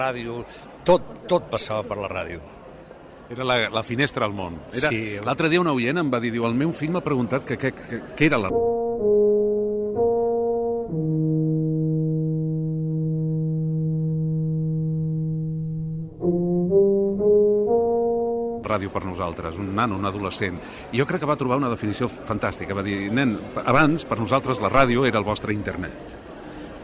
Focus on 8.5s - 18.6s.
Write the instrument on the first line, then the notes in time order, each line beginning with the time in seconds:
tuba
8.50 A#3
8.98 G#3
9.95 A#3
10.88 D#3
16.22 F3
16.69 G3
17.18 G#3
17.66 A#3